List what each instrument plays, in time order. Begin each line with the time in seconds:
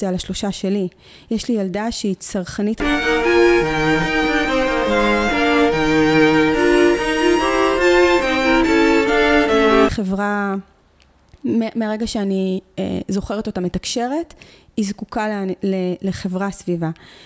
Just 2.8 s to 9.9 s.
2.80 cello A#3, viola D4, violin A#4 F#5
3.01 viola D#4
3.23 viola F4, violin G#5
3.60 cello D#3, viola D#4, violin G5
4.03 cello D#4
4.27 cello D4
4.47 cello C4, violin C5
4.67 cello A#3
4.85 cello G#3, violin F5
5.30 cello A#3, viola D4, violin A#4
5.71 cello D#3, viola D#4, violin G5
6.53 cello D4, viola F4, violin A#5
6.97 cello D#4, viola D#4
7.20 viola F4
7.38 cello E4, viola G4, violin C5
7.77 cello F4, viola F4, violin A5
8.21 cello C4, viola D#4, violin G5
8.41 viola E4, violin A#4
8.63 cello C#4, violin A4 A5
9.04 viola D4, cello D4, violin F5
9.48 cello A3, viola C#4, violin E5
9.69 violin G4